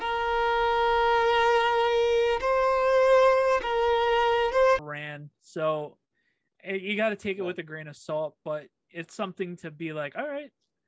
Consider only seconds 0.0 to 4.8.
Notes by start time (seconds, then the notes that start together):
0.00 A#4
2.40 C5
3.62 A#4
4.52 C5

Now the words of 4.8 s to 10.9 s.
ran, so you got to take it with a grain of salt. But it's something to be like, all right,